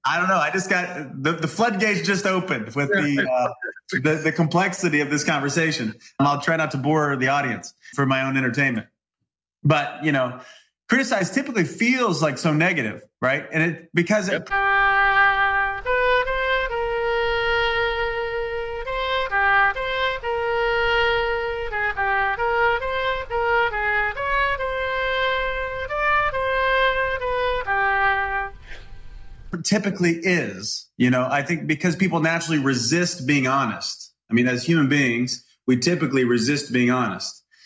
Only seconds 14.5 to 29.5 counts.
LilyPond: \new Staff \with { instrumentName = "oboe" } { \time 4/4 \tempo 4 = 137 g'2. b'4 | c''4 ais'2.~ | ais'2 c''4 g'4 | c''4 ais'2.~ |
ais'8 gis'8 g'4 ais'4 c''4 | ais'4 gis'4 cis''4 c''4~ | c''2 d''4 c''4~ | c''4 b'4 g'2 | }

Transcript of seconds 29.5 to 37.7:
it typically is. You know, I think because people naturally resist being honest. I mean, as human beings, we typically resist being honest